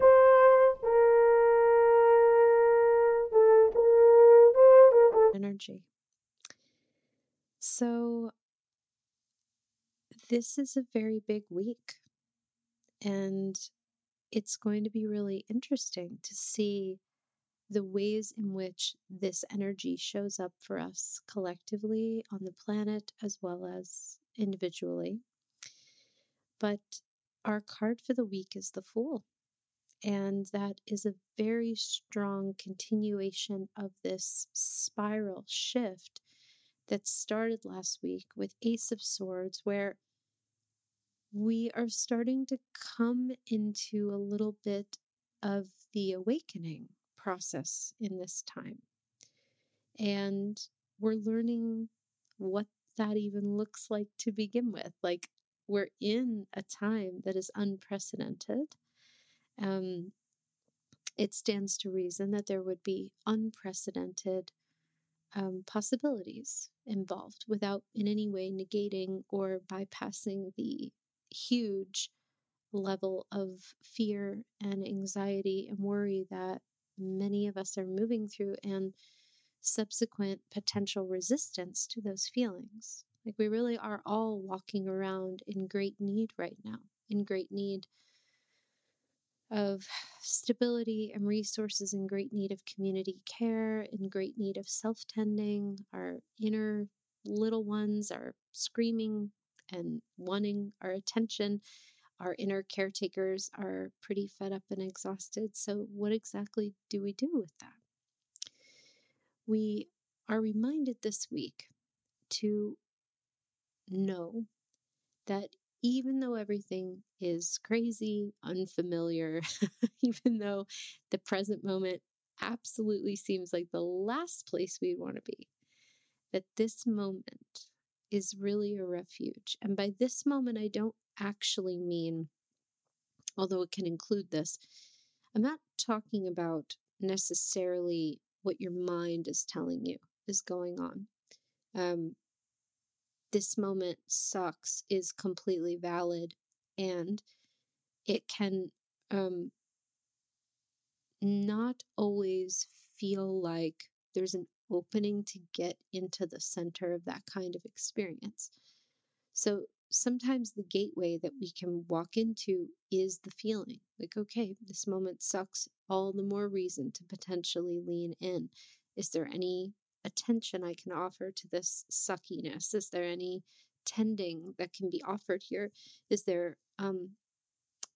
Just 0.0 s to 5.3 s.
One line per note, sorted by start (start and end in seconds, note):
0.00 0.78 C5
0.82 3.31 A#4
3.31 3.72 A4
3.74 4.54 A#4
4.54 4.92 C5
4.92 5.12 A#4
5.12 5.32 A4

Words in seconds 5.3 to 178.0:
energy. So, this is a very big week and it's going to be really interesting to see the ways in which this energy shows up for us collectively on the planet as well as individually. But our card for the week is the Fool. And that is a very strong continuation of this spiral shift that started last week with Ace of Swords, where we are starting to come into a little bit of the awakening process in this time. And we're learning what that even looks like to begin with. Like, we're in a time that is unprecedented. Um, it stands to reason that there would be unprecedented um, possibilities involved without in any way negating or bypassing the huge level of fear and anxiety and worry that many of us are moving through and subsequent potential resistance to those feelings. Like we really are all walking around in great need right now, in great need of stability and resources, in great need of community care, in great need of self tending. Our inner little ones are screaming and wanting our attention. Our inner caretakers are pretty fed up and exhausted. So, what exactly do we do with that? We are reminded this week to know that even though everything is crazy, unfamiliar, even though the present moment absolutely seems like the last place we'd want to be, that this moment is really a refuge. And by this moment, I don't actually mean, although it can include this, I'm not talking about necessarily what your mind is telling you is going on. Um, this moment sucks is completely valid and it can um, not always feel like there's an opening to get into the center of that kind of experience. So sometimes the gateway that we can walk into is the feeling like, okay, this moment sucks, all the more reason to potentially lean in. Is there any attention I can offer to this suckiness? Is there any tending that can be offered here? Is there um